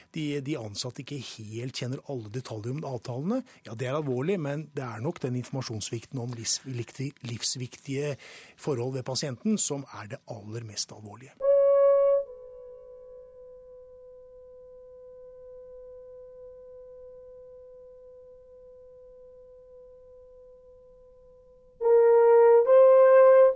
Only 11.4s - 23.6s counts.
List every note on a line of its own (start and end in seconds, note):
11.40 12.25 C#5
12.25 21.81 B4
21.81 22.65 A#4
22.65 23.52 C5